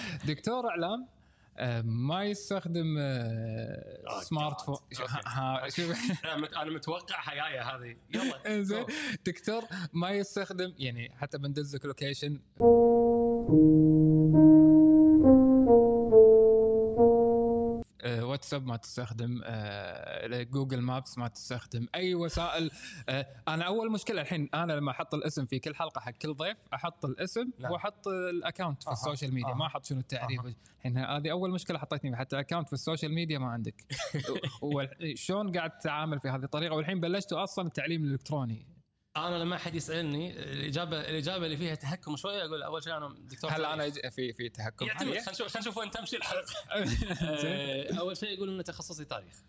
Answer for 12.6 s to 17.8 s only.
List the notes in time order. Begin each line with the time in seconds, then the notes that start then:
12.60 A#3
13.48 D#3
14.33 D#4
15.23 C4
15.66 A#3
16.09 A3
16.96 A#3